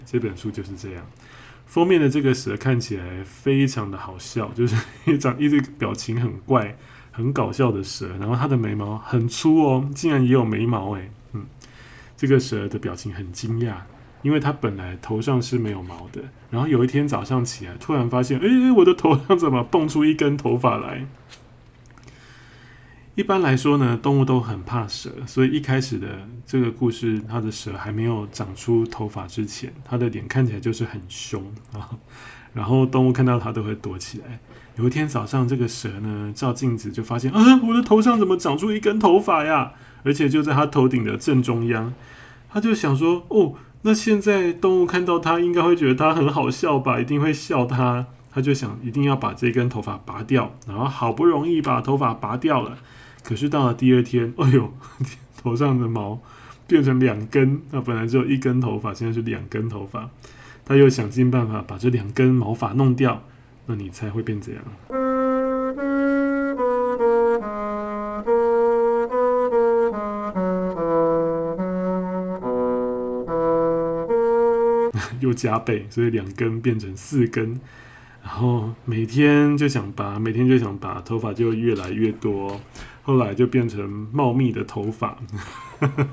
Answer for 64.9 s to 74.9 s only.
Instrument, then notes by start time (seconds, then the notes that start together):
bassoon
64.90 C4
65.76 C#4
66.56 B3
66.98 A#3
67.40 G#3
68.25 A#3
69.09 B3
69.49 A#3
69.90 G#3
70.34 F#3
70.74 E3
71.56 F#3
72.40 B2
73.26 E3
74.07 A#3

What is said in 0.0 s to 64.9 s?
这本书就是这样。封面的这个蛇看起来非常的好笑， 就是一张一直表情很怪、很搞笑的蛇，然后它的眉毛很粗哦，竟然也有眉毛诶。嗯，这个蛇的表情很惊讶，因为它本来头上是没有毛的，然后有一天早上起来，突然发现，哎，我的头上怎么蹦出一根头发来？一般来说呢，动物都很怕蛇，所以一开始的这个故事，它的蛇还没有长出头发之前，它的脸看起来就是很凶啊。然后动物看到它都会躲起来。有一天早上，这个蛇呢照镜子就发现，啊，我的头上怎么长出一根头发呀？而且就在它头顶的正中央。它就想说，哦，那现在动物看到它应该会觉得它很好笑吧？一定会笑它。它就想一定要把这根头发拔掉，然后好不容易把头发拔掉了。可是到了第二天，哎呦，头上的毛变成两根，那本来只有一根头发，现在是两根头发。他又想尽办法把这两根毛发弄掉，那你猜会变怎样？